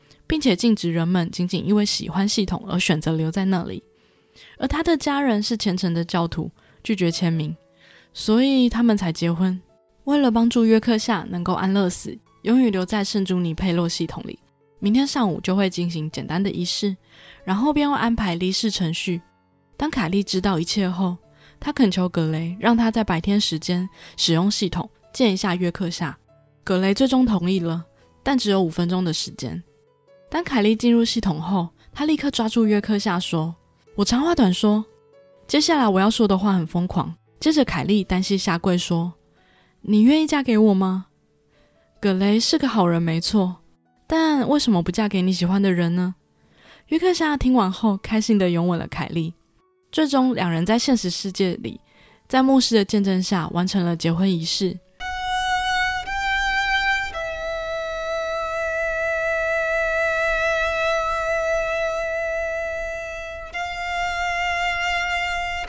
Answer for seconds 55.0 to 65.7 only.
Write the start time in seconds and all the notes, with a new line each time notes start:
55.00 F#5
56.05 G5
57.13 E5
63.52 F5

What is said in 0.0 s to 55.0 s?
并且禁止人们仅仅因为喜欢系统而选择留在那里。而他的家人是虔诚的教徒，拒绝签名。所以他们才结婚。为了帮助约克夏能够安乐死，永远留在圣朱尼佩洛系统里，明天上午就会进行简单的仪式，然后便会安排离世程序。当凯莉知道一切后，他恳求葛雷让他在白天时间使用系统见一下约克夏。葛雷最终同意了，但只有五分钟的时间。当凯莉进入系统后，他立刻抓住约克夏说：“我长话短说，接下来我要说的话很疯狂。”接着，凯莉单膝下跪说：“你愿意嫁给我吗？”葛雷是个好人，没错，但为什么不嫁给你喜欢的人呢？约克夏听完后，开心的拥吻了凯莉。最终，两人在现实世界里，在牧师的见证下完成了结婚仪式。